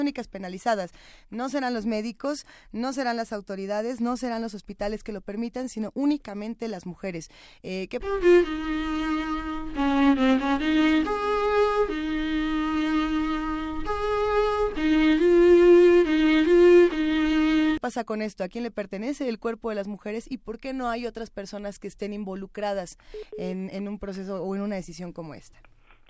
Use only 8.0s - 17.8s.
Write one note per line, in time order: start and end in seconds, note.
8.02 8.22 G4
8.22 8.43 F4
8.43 9.74 D#4
9.75 10.16 C#4
10.16 10.38 C4
10.39 10.60 C#4
10.60 11.03 D#4
11.05 11.89 G#4
11.89 13.84 D#4
13.85 14.72 G#4
14.76 15.19 D#4
15.19 16.05 F4
16.05 16.45 D#4
16.45 16.89 F4
16.91 17.77 D#4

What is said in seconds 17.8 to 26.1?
pasa con esto? ¿A quién le pertenece el cuerpo de las mujeres y por qué no hay otras personas que estén involucradas en, en un proceso o en una decisión como esta.